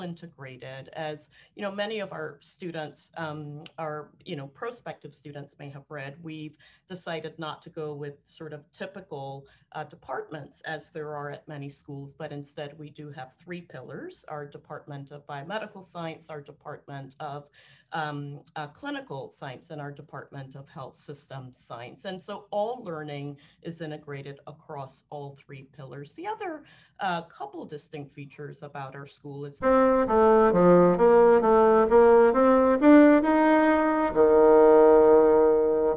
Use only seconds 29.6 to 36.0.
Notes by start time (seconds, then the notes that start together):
29.61 C4
30.07 A3
30.52 F3
30.97 A#3
31.41 A3
31.89 A#3
32.33 C4
32.80 D4
33.22 D#4
34.14 D#3